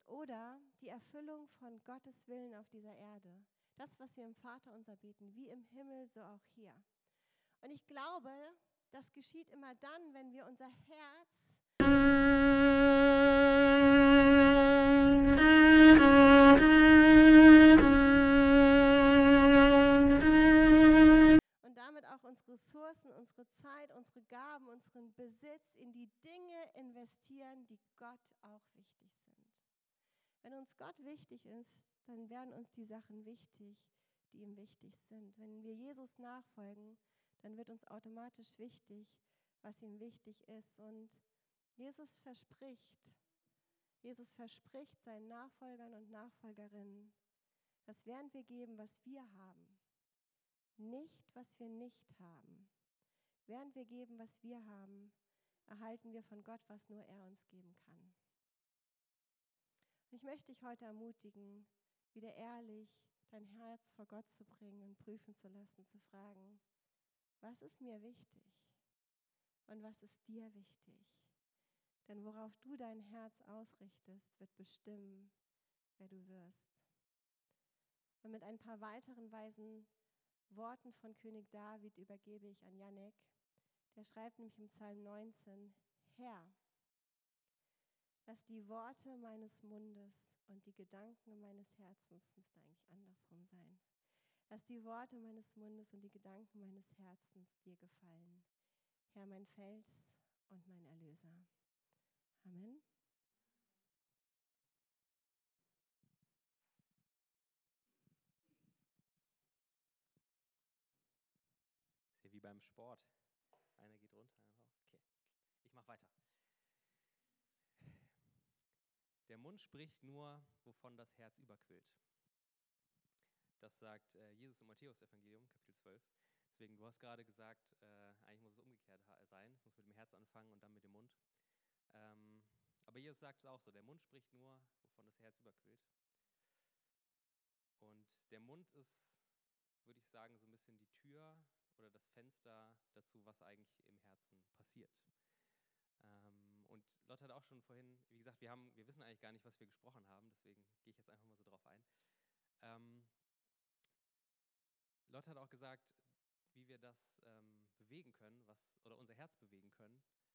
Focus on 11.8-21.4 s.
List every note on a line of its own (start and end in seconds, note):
11.80 15.37 C#4
15.37 15.97 D#4
15.97 16.57 C#4
16.58 17.78 D#4
17.80 20.20 C#4
20.21 21.39 D#4